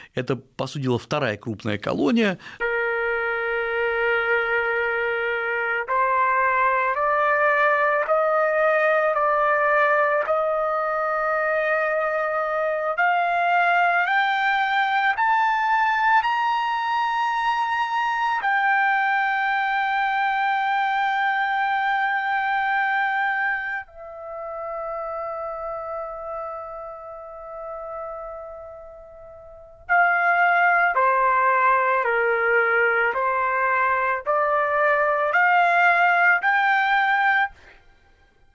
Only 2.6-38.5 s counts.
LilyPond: \new Staff \with { instrumentName = "trumpet" } { \time 4/4 \tempo 4 = 55 ais'2. c''4 | d''4 dis''4 d''4 dis''4~ | dis''4. f''4 g''4 a''8~ | a''8 ais''2 g''4.~ |
g''2.~ g''8 e''8~ | e''1~ | e''4 f''4 c''4 ais'4 | c''4 d''4 f''4 g''4 | }